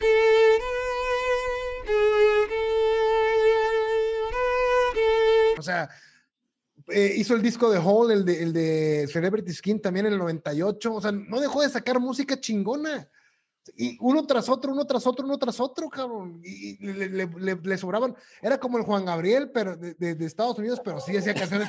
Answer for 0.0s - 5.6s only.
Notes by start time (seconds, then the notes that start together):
0.01 A4
0.59 B4
1.86 G#4
2.48 A4
4.32 B4
4.94 A4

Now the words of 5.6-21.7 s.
O sea, eh, hizo el disco de Hall, el de, el de Celebrity Skin también en el 98. O sea, no dejó de sacar música chingona. Y uno tras otro, uno tras otro, uno tras otro, cabrón. Y, le, le- le- le sobraban. Era como el Juan Gabriel, pero de, de- de Estados Unidos, pero sí hacía canciones